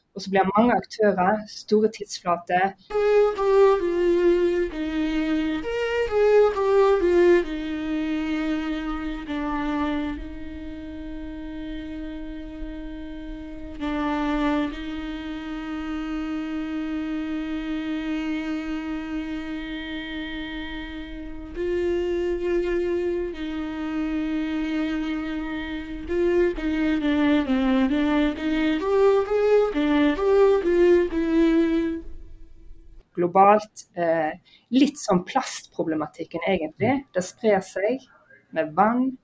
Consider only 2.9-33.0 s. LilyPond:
\new Staff \with { instrumentName = "viola" } { \time 4/4 \tempo 4 = 66 gis'8 g'8 f'4 dis'4 ais'8 gis'8 | g'8 f'8 dis'2 d'4 | dis'1 | d'4 dis'2.~ |
dis'1~ | dis'8 f'2 dis'4.~ | dis'4. f'8 dis'8 d'8 c'8 d'8 | dis'8 g'8 gis'8 d'8 g'8 f'8 e'4 | }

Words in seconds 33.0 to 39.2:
globalt. Eh, litt som plastproblematikken, egentlig. Det sprer seg med vann.